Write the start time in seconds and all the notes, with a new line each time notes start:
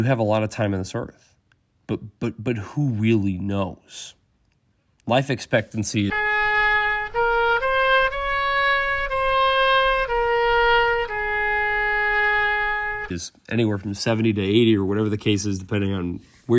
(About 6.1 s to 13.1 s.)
6.10 G#4
7.14 A#4
7.60 C5
8.10 C#5
9.10 C5
10.08 A#4
11.08 G#4